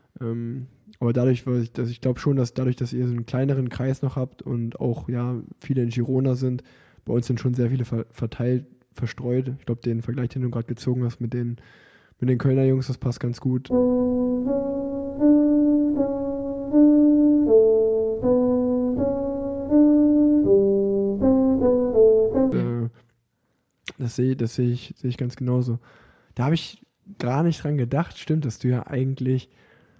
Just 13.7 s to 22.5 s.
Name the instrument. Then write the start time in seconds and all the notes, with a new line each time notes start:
tuba
13.70 B3
14.45 C#4
15.19 D4
15.96 C#4
16.71 D4
17.46 A3
18.21 B3
18.97 C#4
19.69 D4
20.44 G3
21.20 C4
21.61 B3
21.93 A3
22.33 C4